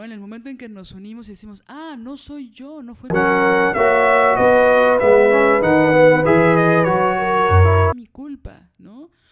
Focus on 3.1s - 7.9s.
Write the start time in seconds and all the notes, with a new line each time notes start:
3.10 F#3 C#4 A#4 F#5
3.74 A#3 F#4 C#5 E5
4.36 B3 B4 D#5
4.99 G#3 B3 E5
5.30 C#4
5.61 D#3 D#4 F#5
5.92 B3
6.25 E3 G#4 E5
6.56 D#5
6.84 F#3 F#4 C#5
7.18 A#4
7.48 F#2
7.63 E4